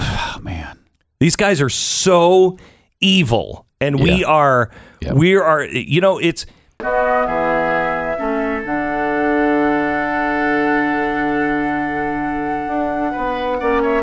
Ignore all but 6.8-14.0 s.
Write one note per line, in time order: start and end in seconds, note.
6.80 8.15 B3
6.80 7.26 B3
6.80 7.26 F#4
6.80 7.26 D#5
7.26 8.16 E3
7.26 8.16 G#4
7.26 8.61 E5
8.16 8.64 A3
8.16 8.61 C#4
8.16 13.11 A4
8.64 12.67 D3
8.64 13.60 D4
8.64 13.83 F#5
12.67 13.12 D4
13.11 13.60 B3
13.11 13.57 B4
13.60 14.02 A#3
13.60 14.02 C#4
13.60 13.82 D5
13.82 14.02 C#5
13.82 14.02 E5